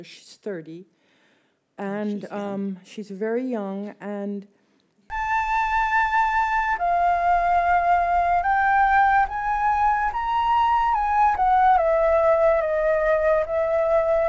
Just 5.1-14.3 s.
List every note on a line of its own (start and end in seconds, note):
5.10 6.77 A5
6.78 8.42 F5
8.42 9.26 G5
9.28 10.11 G#5
10.13 10.94 A#5
10.94 11.35 G#5
11.36 11.77 F#5
11.77 12.61 E5
12.61 13.44 D#5
13.46 14.29 E5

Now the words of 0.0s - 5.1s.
She's 30, and she's, um, she's very young, and